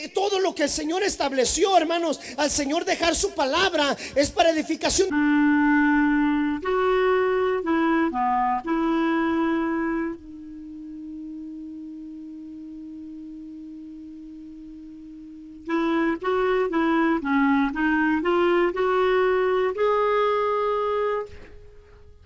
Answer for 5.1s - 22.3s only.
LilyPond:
\new Staff \with { instrumentName = "clarinet" } { \time 4/4 \tempo 4 = 119 d'2. fis'4~ | fis'4 e'4 b4 e'4~ | e'2 dis'2~ | dis'1~ |
dis'1~ | dis'4 e'4 fis'4 e'4 | cis'4 dis'4 f'4 fis'4~ | fis'4 gis'2. | }